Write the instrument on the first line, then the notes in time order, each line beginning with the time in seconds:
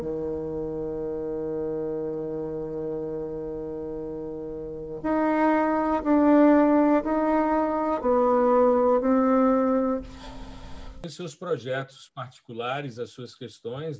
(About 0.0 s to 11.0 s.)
bassoon
0.00 D#3
5.02 D#4
6.03 D4
7.03 D#4
8.01 B3
9.00 C4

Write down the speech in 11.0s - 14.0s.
os seus projetos particulares, as suas questões,